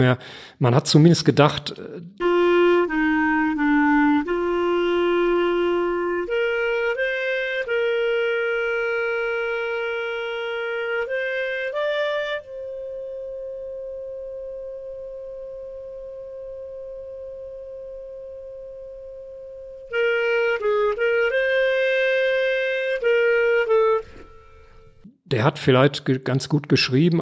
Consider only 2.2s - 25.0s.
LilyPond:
\new Staff \with { instrumentName = "clarinet" } { \time 4/4 \tempo 4 = 88 f'4 dis'4 d'4 f'4~ | f'2 ais'4 c''4 | ais'1~ | ais'4 c''4 d''4 c''4~ |
c''1~ | c''1~ | c''2 ais'4 gis'8 ais'8 | c''2~ c''8 ais'4 a'8 | }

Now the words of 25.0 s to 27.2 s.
der hat vielleicht ganz gut geschrieben,